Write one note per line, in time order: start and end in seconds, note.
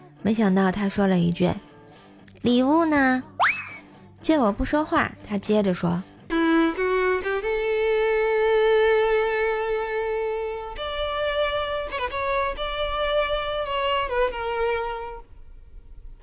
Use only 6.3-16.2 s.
6.30 6.74 E4
6.76 7.21 F#4
7.23 7.42 G4
7.42 10.75 A4
10.76 11.88 D5
11.91 11.98 C#5
11.98 12.09 B4
12.10 12.55 C#5
12.56 13.65 D5
13.65 14.09 C#5
14.09 14.31 B4
14.31 15.20 A#4